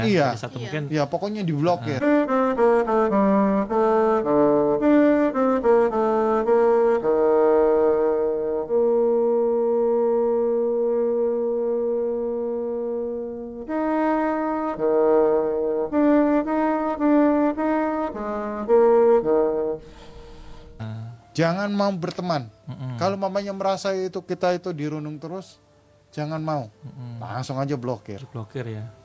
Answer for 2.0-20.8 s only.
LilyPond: \new Staff \with { instrumentName = "bassoon" } { \time 4/4 \tempo 4 = 108 d'8 c'8 ais8 a8 g4 a4 | d4 d'4 c'8 ais8 a4 | ais4 dis2. | ais1~ |
ais1~ | ais4 dis'2 dis4~ | dis4 d'4 dis'4 d'4 | dis'4 gis4 ais4 dis4 | }